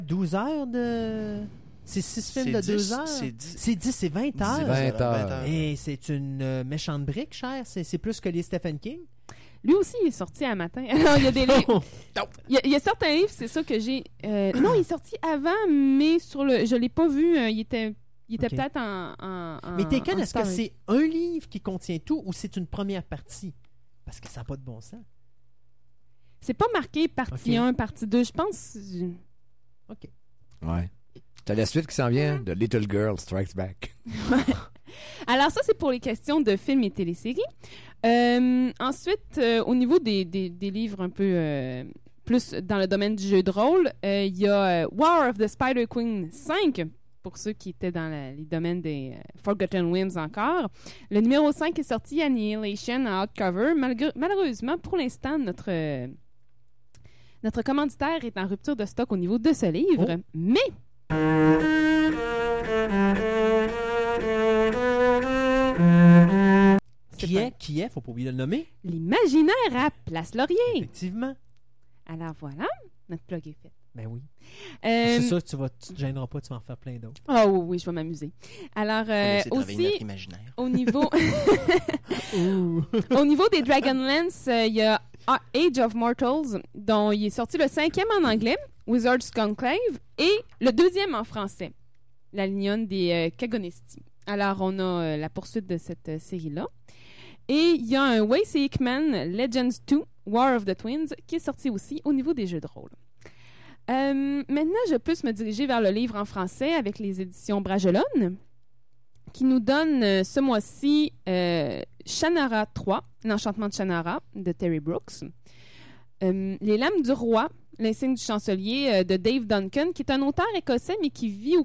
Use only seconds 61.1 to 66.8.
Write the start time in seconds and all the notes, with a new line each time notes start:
61.10 D#3
61.60 D#4
62.13 A#3
62.65 A3
62.89 G3
63.18 A3
63.69 A#3
64.21 A3
64.73 B3
65.22 C4
65.77 F3
66.28 G3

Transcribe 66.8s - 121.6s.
Qui est? Qui est Faut pas oublier de le nommer. l'imaginaire à Place Laurier. Effectivement. Alors voilà, notre plug est fait. Ben oui. Euh, C'est que tu vas, tu te gêneras pas, tu vas en faire plein d'autres. Oh oui, oui, je vais m'amuser. Alors euh, aussi au niveau au niveau des Dragonlance, euh, il y a Age of Mortals dont il est sorti le cinquième en anglais, Wizard's Conclave, et le deuxième en français, La Lignonne des euh, Kagonesti. Alors on a euh, la poursuite de cette euh, série-là. Et il y a un Wace Hickman Legends 2 War of the Twins qui est sorti aussi au niveau des jeux de rôle. Euh, maintenant, je peux me diriger vers le livre en français avec les éditions Bragelonne, qui nous donne ce mois-ci euh, Shannara 3, l'enchantement de Shannara de Terry Brooks. Les lames du roi, l'insigne du chancelier de Dave Duncan, qui est un auteur écossais mais qui vit au